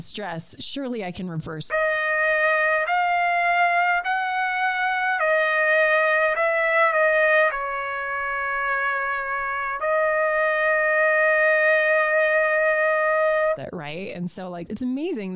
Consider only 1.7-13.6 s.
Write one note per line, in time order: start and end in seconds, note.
1.70 2.85 D#5
2.86 4.02 F5
4.04 5.19 F#5
5.19 6.35 D#5
6.35 6.92 E5
6.92 7.50 D#5
7.51 9.80 C#5
9.80 13.55 D#5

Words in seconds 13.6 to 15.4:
it, right? And so like it's amazing